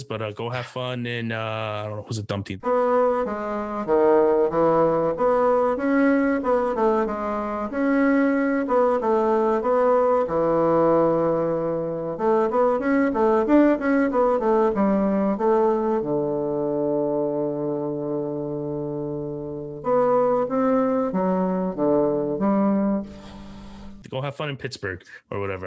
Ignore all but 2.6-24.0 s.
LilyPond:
\new Staff \with { instrumentName = "bassoon" } { \time 4/4 \tempo 4 = 94 b4 gis4 dis4 e4 | b4 cis'4 b8 a8 gis4 | cis'4. b8 a4 b4 | e2. a8 b8 |
cis'8 a8 d'8 cis'8 b8 a8 g4 | a4 d2.~ | d2. b4 | c'4 fis4 d4 g4 | }